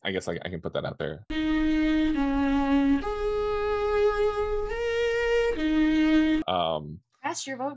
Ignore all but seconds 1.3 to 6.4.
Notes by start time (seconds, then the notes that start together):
1.30 D#4
2.14 C#4
3.01 G#4
4.70 A#4
5.56 D#4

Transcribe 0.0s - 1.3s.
I guess I, I can put that out there.